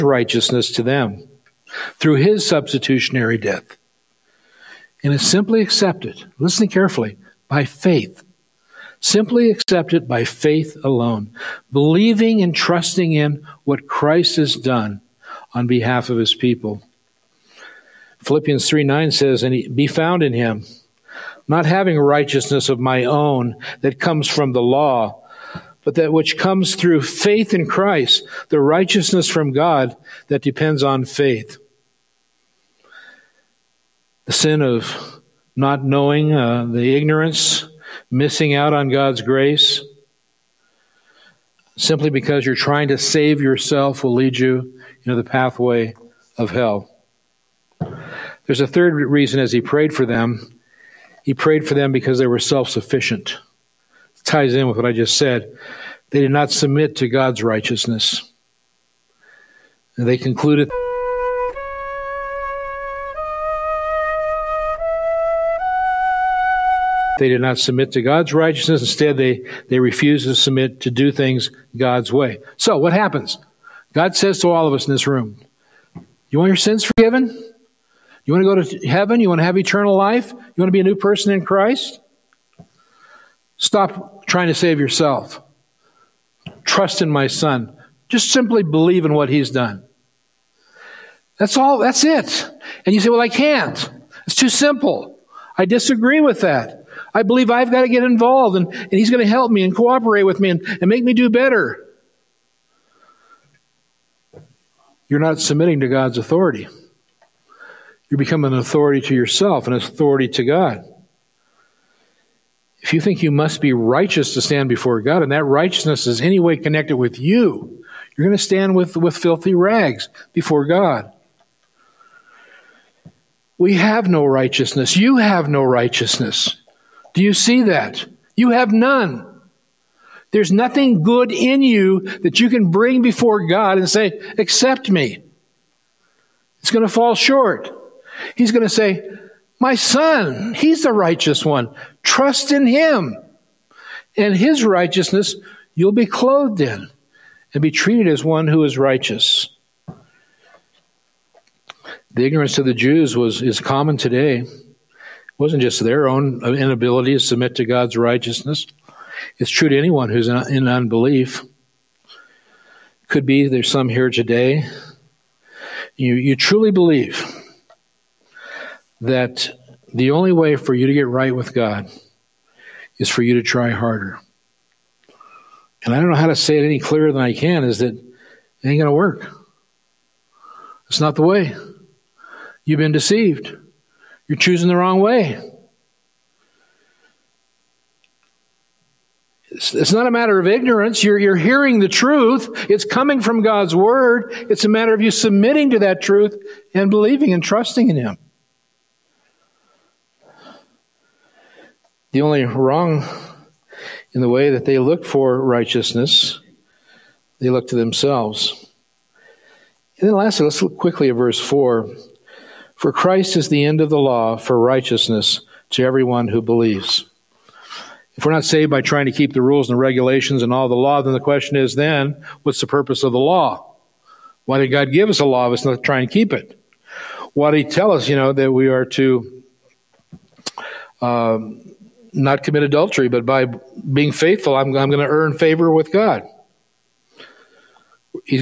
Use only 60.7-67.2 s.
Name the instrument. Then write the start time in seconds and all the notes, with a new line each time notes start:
flute
60.70 B4
61.54 C#5
63.14 D#5
64.77 E5
65.58 F#5